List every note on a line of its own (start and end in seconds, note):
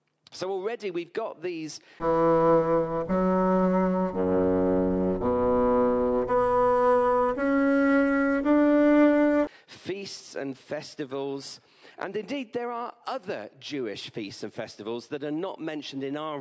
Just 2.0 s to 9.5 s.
2.00 3.04 E3
3.08 4.12 F#3
4.12 5.19 F#2
5.19 6.26 B2
6.27 7.34 B3
7.36 8.43 C#4
8.43 9.47 D4